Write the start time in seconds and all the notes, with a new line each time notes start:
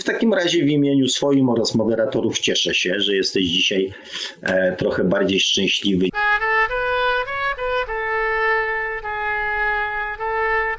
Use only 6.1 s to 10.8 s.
6.13 G#4
6.39 A4
6.69 B4
7.26 C#5
7.57 B4
7.87 A4
9.02 G#4
10.18 A4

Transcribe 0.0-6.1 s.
takim razie w imieniu swoim oraz moderatorów cieszę się, że jesteś dzisiaj e, trochę bardziej szczęśliwy